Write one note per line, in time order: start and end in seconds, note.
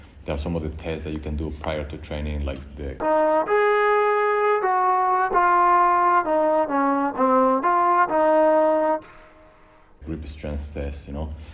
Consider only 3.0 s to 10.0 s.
3.00 3.46 D#4
3.46 4.62 G#4
4.62 5.31 F#4
5.33 6.24 F4
6.24 6.68 D#4
6.68 7.14 C#4
7.16 7.62 C4
7.62 8.08 F4
8.09 9.01 D#4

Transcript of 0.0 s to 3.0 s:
There are some of the tests that you can do prior to training, like the